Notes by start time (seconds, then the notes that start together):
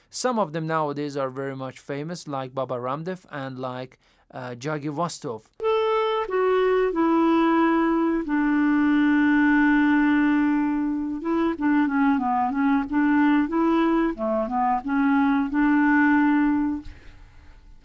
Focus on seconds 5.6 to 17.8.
5.60 A4
6.28 F#4
6.92 E4
8.25 D4
11.21 E4
11.58 D4
11.87 C#4
12.18 B3
12.51 C#4
12.89 D4
13.48 E4
14.14 A3
14.47 B3
14.84 C#4
15.49 D4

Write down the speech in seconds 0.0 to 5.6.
Some of them nowadays are very much famous, like Baba Ramdev and like uh, Jaggi Vasudev,